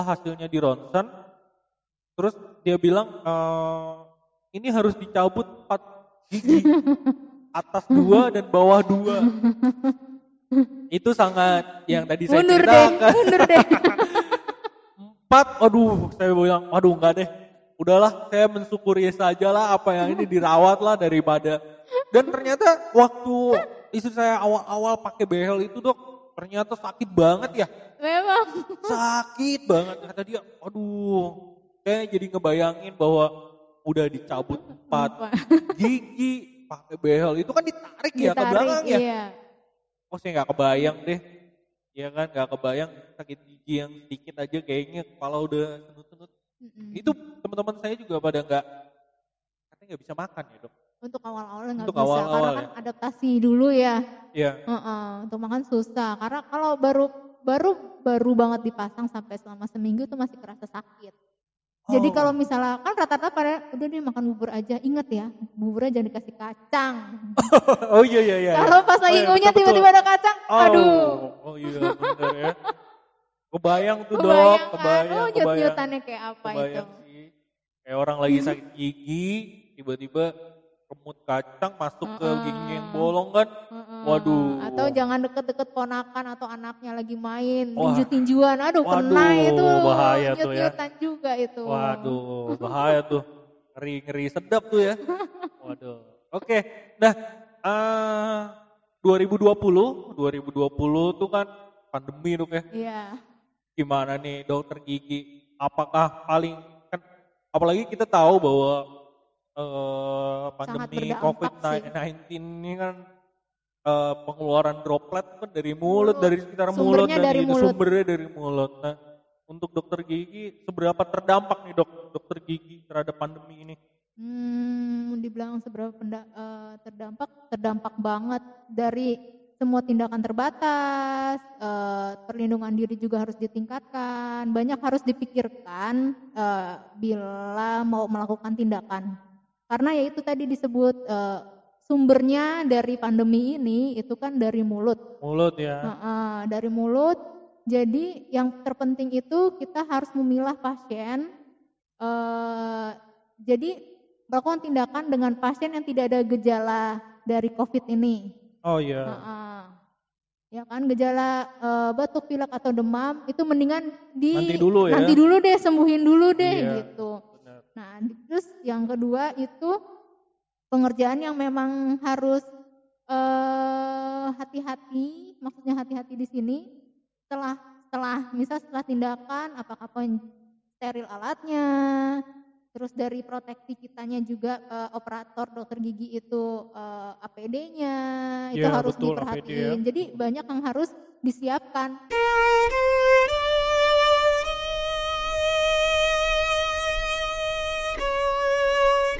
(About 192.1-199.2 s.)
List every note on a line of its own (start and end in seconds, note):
192.10 192.69 A#4
192.69 193.28 C5
193.28 194.44 D5
194.44 197.97 D#5
197.99 199.16 C#5